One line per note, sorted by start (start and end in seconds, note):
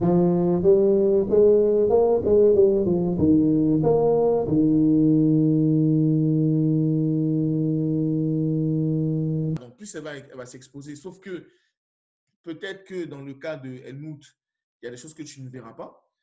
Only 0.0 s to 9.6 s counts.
0.00 0.62 F3
0.62 1.26 G3
1.29 1.89 G#3
1.89 2.21 A#3
2.24 2.54 G#3
2.54 2.85 G3
2.85 3.17 F3
3.18 3.82 D#3
3.83 4.47 A#3
4.47 9.57 D#3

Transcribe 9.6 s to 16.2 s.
Donc, plus elle va, elle va s'exposer. Sauf que peut-être que dans le cas de Helmut, il y a des choses que tu ne verras pas.